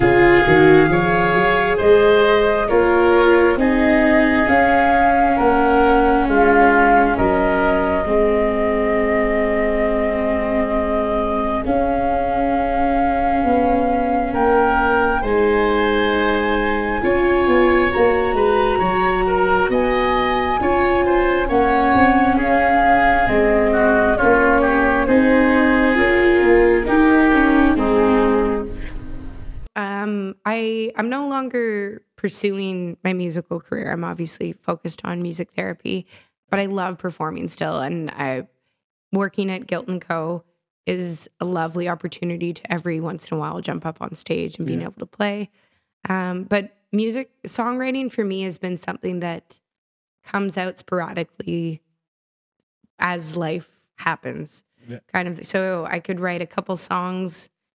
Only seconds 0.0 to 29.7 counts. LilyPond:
<<
  \new Staff \with { instrumentName = "flute" } { \time 4/4 \tempo 4 = 67 f''2 dis''4 cis''4 | dis''4 f''4 fis''4 f''4 | dis''1~ | dis''4 f''2. |
g''4 gis''2. | ais''2 gis''2 | fis''4 f''4 dis''4 cis''4 | c''4 ais'2 gis'4 | }
  \new Staff \with { instrumentName = "oboe" } { \time 4/4 gis'4 cis''4 c''4 ais'4 | gis'2 ais'4 f'4 | ais'4 gis'2.~ | gis'1 |
ais'4 c''2 cis''4~ | cis''8 b'8 cis''8 ais'8 dis''4 cis''8 c''8 | cis''4 gis'4. fis'8 f'8 g'8 | gis'2 g'4 dis'4 | }
  \new Staff \with { instrumentName = "viola" } { \time 4/4 f'8 fis'8 gis'2 f'4 | dis'4 cis'2.~ | cis'4 c'2.~ | c'4 cis'2.~ |
cis'4 dis'2 f'4 | fis'2. f'4 | cis'2 c'4 cis'4 | dis'4 f'4 dis'8 cis'8 c'4 | }
  \new Staff \with { instrumentName = "tuba" } { \time 4/4 cis8 dis8 f8 fis8 gis4 ais4 | c'4 cis'4 ais4 gis4 | fis4 gis2.~ | gis4 cis'2 b4 |
ais4 gis2 cis'8 b8 | ais8 gis8 fis4 b4 cis'4 | ais8 c'8 cis'4 gis4 ais4 | c'4 cis'8 ais8 dis'4 gis4 | }
>>